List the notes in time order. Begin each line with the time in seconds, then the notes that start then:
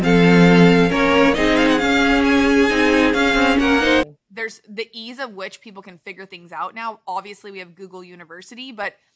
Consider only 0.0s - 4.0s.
0.00 F3 C4 A4 F5
0.89 A#3 C#4 A#4 C#5
1.34 C4 D#4 G#4 D#5
1.56 F5
1.68 F#5
1.78 C#4 F5
2.24 G#5
2.69 C4 D#4
3.13 C#4 F5
3.34 C4
3.59 A#3 A#4 F#5
3.80 D#4 C5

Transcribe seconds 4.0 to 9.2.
think there's the ease of which people can figure things out now. Obviously, we have Google University, but